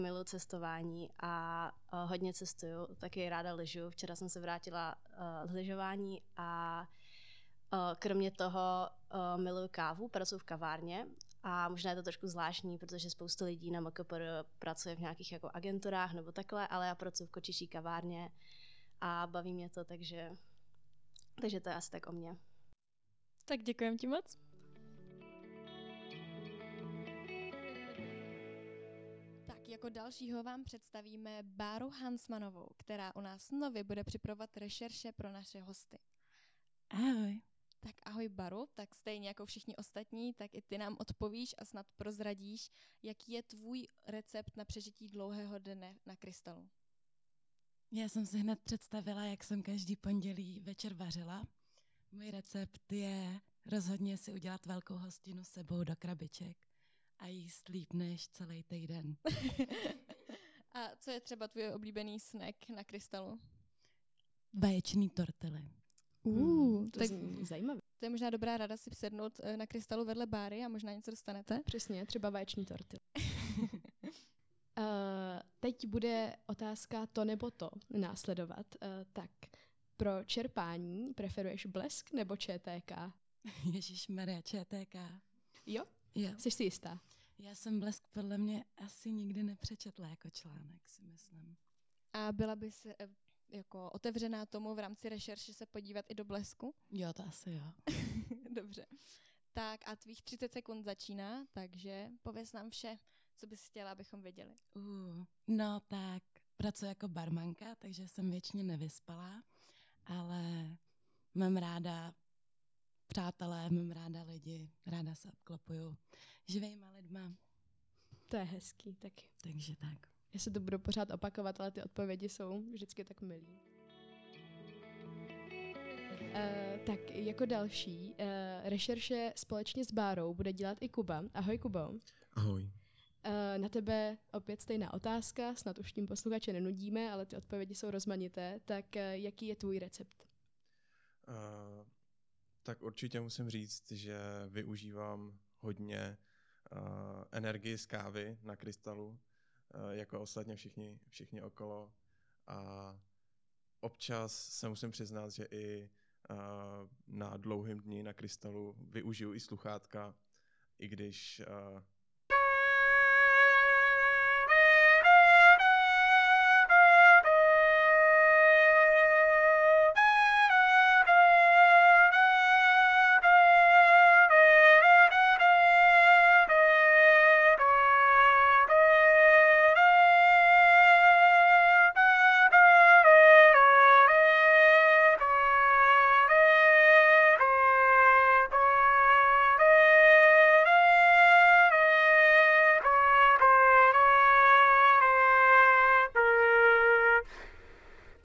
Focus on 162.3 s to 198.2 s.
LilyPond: \new Staff \with { instrumentName = "trumpet" } { \time 4/4 \tempo 4 = 55 cis''2 dis''8 f''8 fis''4 | f''8 dis''2~ dis''8 gis''8 fis''8 | f''4 fis''4 f''4 dis''8 f''16 fis''16 | f''4 dis''4 cis''4 dis''4 |
f''2 fis''8 f''8 dis''8 cis''8 | dis''4 cis''4 dis''4 c''4 | cis''4 dis''4 f''4 dis''4 | cis''8 c''8 cis''4 c''4 ais'4 | }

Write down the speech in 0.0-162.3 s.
miluji cestování a uh, hodně cestuju, taky ráda lyžu. Včera jsem se vrátila uh, z lyžování a Kromě toho miluju kávu, pracuji v kavárně a možná je to trošku zvláštní, protože spoustu lidí na MKPR pracuje v nějakých jako agenturách nebo takhle, ale já pracuji v kočičí kavárně a baví mě to, takže, takže to je asi tak o mě. Tak děkujem ti moc. Tak jako dalšího vám představíme Báru Hansmanovou, která u nás nově bude připravovat rešerše pro naše hosty. Ahoj. Tak ahoj Baru, tak stejně jako všichni ostatní, tak i ty nám odpovíš a snad prozradíš, jaký je tvůj recept na přežití dlouhého dne na krystalu. Já jsem si hned představila, jak jsem každý pondělí večer vařila. Můj recept je rozhodně si udělat velkou hostinu s sebou do krabiček a jíst líp než celý týden. A co je třeba tvůj oblíbený snack na krystalu? Vaječný tortily. Uh, to tak zní zajímavé. to je možná dobrá rada si sednout eh, na krystalu vedle báry a možná něco dostanete. Přesně, třeba vaječní torty. Uh, teď bude otázka to nebo to následovat. Uh, tak, pro čerpání preferuješ blesk nebo ČTK? Ježíš Maria ČTK. Jo? Jo. Jsi si jistá? Já jsem blesk podle mě asi nikdy nepřečetla jako článek, si myslím. A byla by se eh, jako otevřená tomu v rámci rešerše se podívat i do blesku? Jo, to asi jo. Dobře. Tak a tvých 30 sekund začíná, takže pověz nám vše, co bys chtěla, abychom věděli. Uh, no tak, pracuji jako barmanka, takže jsem většině nevyspala, ale mám ráda přátelé, mám ráda lidi, ráda se obklopuju živejma lidma, To je hezký, tak takže tak. Já se to budu pořád opakovat, ale ty odpovědi jsou vždycky tak milý. Uh, tak jako další, uh, rešerše společně s Bárou bude dělat i Kuba. Ahoj Kubo. Ahoj. Uh, na tebe opět stejná otázka, snad už tím posluchače nenudíme, ale ty odpovědi jsou rozmanité. Tak uh, jaký je tvůj recept? Uh, tak určitě musím říct, že využívám hodně uh, energii z kávy na krystalu, jako ostatně všichni, všichni okolo. A občas se musím přiznat, že i uh, na dlouhém dni na krystalu využiju i sluchátka, i když uh,